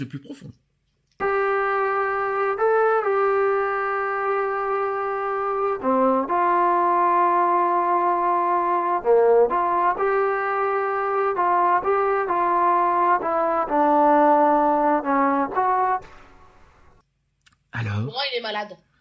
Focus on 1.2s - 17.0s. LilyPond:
\new Staff \with { instrumentName = "trombone" } { \time 4/4 \tempo 4 = 130 g'2. a'4 | g'1~ | g'2 c'4 f'4~ | f'1~ |
f'4 ais4 f'4 g'4~ | g'2 f'4 g'4 | f'2 e'4 d'4~ | d'2 cis'4 fis'4 | }